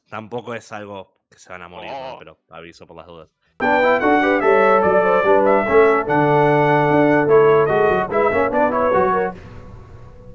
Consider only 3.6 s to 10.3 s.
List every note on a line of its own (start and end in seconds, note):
3.60 4.01 B3
3.60 3.82 D4
3.60 4.00 B4
3.60 4.00 G5
3.82 4.02 E4
4.00 4.42 D4
4.00 4.22 F#4
4.00 4.21 A4
4.00 4.40 F#5
4.22 4.41 G4
4.22 4.42 B4
4.40 4.83 G3
4.40 5.23 A4
4.40 4.84 C#5
4.40 4.81 E5
4.82 5.23 F#3
4.82 5.43 D5
4.82 5.04 D5
5.04 5.24 C5
5.23 5.63 G3
5.23 5.66 D4
5.23 5.63 B4
5.45 6.06 E5
5.63 6.06 C#4
5.63 8.07 A4
5.69 6.07 A3
6.06 6.89 D3
6.06 7.27 D4
6.06 7.28 F#5
6.90 7.26 D4
7.26 7.67 A3
7.26 7.68 E4
7.26 7.65 C#5
7.65 7.89 G#3
7.65 8.09 F#4
7.65 8.06 D#5
7.89 8.09 F#3
8.09 8.30 G#3
8.09 8.31 E4
8.09 8.31 B4
8.09 8.52 E5
8.31 8.51 A#3
8.31 8.50 C#4
8.31 8.51 C#5
8.50 8.91 B3
8.50 8.70 D4
8.50 9.12 B4
8.50 8.72 D5
8.70 8.91 E4
8.70 9.33 C#5
8.93 9.35 F#3
8.93 9.34 F#4
9.12 9.32 A#4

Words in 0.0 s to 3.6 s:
Tampoco es algo que se van a morir, ¿no? Oh. pero aviso por las dudas.